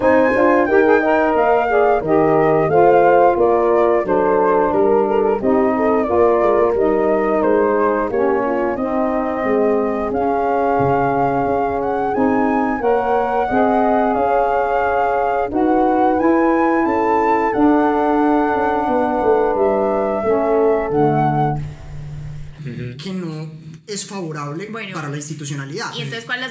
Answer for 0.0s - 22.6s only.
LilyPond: <<
  \new Staff \with { instrumentName = "flute" } { \time 4/4 \tempo 4 = 89 gis''4 g''4 f''4 dis''4 | f''4 d''4 c''4 ais'4 | dis''4 d''4 dis''4 c''4 | cis''4 dis''2 f''4~ |
f''4. fis''8 gis''4 fis''4~ | fis''4 f''2 fis''4 | gis''4 a''4 fis''2~ | fis''4 e''2 fis''4 | }
  \new Staff \with { instrumentName = "horn" } { \time 4/4 c''4 ais'8 dis''4 d''8 ais'4 | c''4 ais'4 a'4 ais'8 a'8 | g'8 a'8 ais'2~ ais'8 gis'8 | g'8 f'8 dis'4 gis'2~ |
gis'2. cis''4 | dis''4 cis''2 b'4~ | b'4 a'2. | b'2 a'2 | }
  \new Staff \with { instrumentName = "saxophone" } { \time 4/4 dis'8 f'8 g'16 gis'16 ais'4 gis'8 g'4 | f'2 d'2 | dis'4 f'4 dis'2 | cis'4 c'2 cis'4~ |
cis'2 dis'4 ais'4 | gis'2. fis'4 | e'2 d'2~ | d'2 cis'4 a4 | }
  \new Staff \with { instrumentName = "tuba" } { \time 4/4 c'8 d'8 dis'4 ais4 dis4 | a4 ais4 fis4 g4 | c'4 ais8 gis16 ais16 g4 gis4 | ais4 c'4 gis4 cis'4 |
cis4 cis'4 c'4 ais4 | c'4 cis'2 dis'4 | e'4 cis'4 d'4. cis'8 | b8 a8 g4 a4 d4 | }
>>